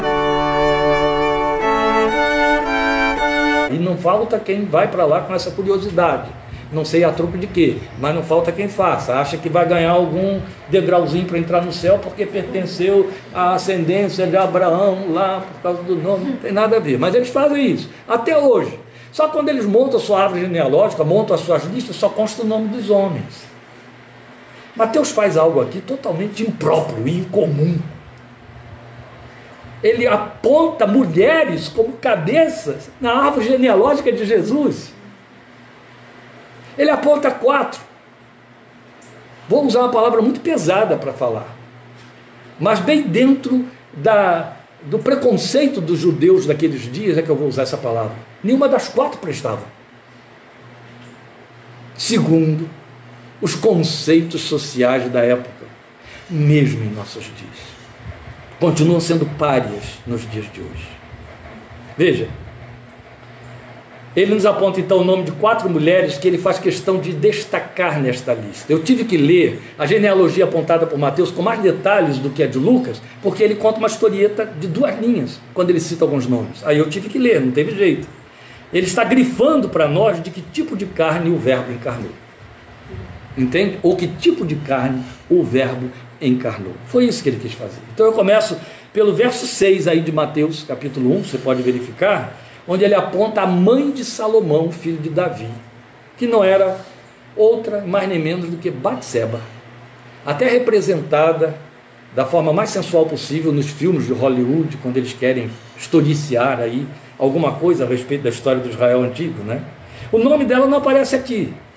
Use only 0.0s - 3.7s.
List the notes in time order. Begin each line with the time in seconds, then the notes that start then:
0.00 D3 F#4 A4 D5
1.61 A3 C#4 E5
2.07 D4 F#5
2.63 C#4 E4 G5
3.16 D4 F#5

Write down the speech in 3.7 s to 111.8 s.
E não falta quem vai para lá com essa curiosidade não sei a troco de quê, mas não falta quem faça. Acha que vai ganhar algum degrauzinho para entrar no céu porque pertenceu à ascendência de Abraão lá por causa do nome, não tem nada a ver. Mas eles fazem isso, até hoje. Só quando eles montam a sua árvore genealógica, montam as suas listas, só consta o nome dos homens. Mateus faz algo aqui totalmente impróprio e incomum. Ele aponta mulheres como cabeças na árvore genealógica de Jesus. Ele aponta quatro. Vou usar uma palavra muito pesada para falar, mas bem dentro da, do preconceito dos judeus daqueles dias é que eu vou usar essa palavra. Nenhuma das quatro prestava. Segundo, os conceitos sociais da época, mesmo em nossos dias, continuam sendo párias nos dias de hoje. Veja, ele nos aponta então o nome de quatro mulheres que ele faz questão de destacar nesta lista. Eu tive que ler a genealogia apontada por Mateus com mais detalhes do que a de Lucas, porque ele conta uma historieta de duas linhas quando ele cita alguns nomes. Aí eu tive que ler, não teve jeito. Ele está grifando para nós de que tipo de carne o Verbo encarnou. Entende? Ou que tipo de carne o Verbo encarnou. Foi isso que ele quis fazer. Então eu começo pelo verso 6 aí de Mateus, capítulo 1, você pode verificar onde ele aponta a mãe de Salomão, filho de Davi, que não era outra, mais nem menos do que Batseba, até representada da forma mais sensual possível nos filmes de Hollywood, quando eles querem historiciar aí alguma coisa a respeito da história do Israel antigo, né? O nome dela não aparece aqui,